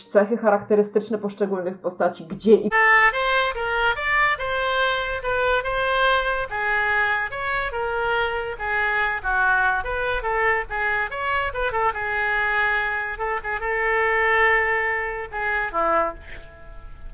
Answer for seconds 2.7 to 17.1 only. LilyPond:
\new Staff \with { instrumentName = "oboe" } { \time 4/4 \tempo 4 = 143 a'4 c''4 ais'4 d''4 | c''2 b'4 c''4~ | c''4 gis'2 cis''4 | ais'2 gis'4. fis'8~ |
fis'4 b'4 a'4 gis'4 | cis''4 b'8 a'8 gis'2~ | gis'4 a'8 gis'8 a'2~ | a'2 gis'4 e'4 | }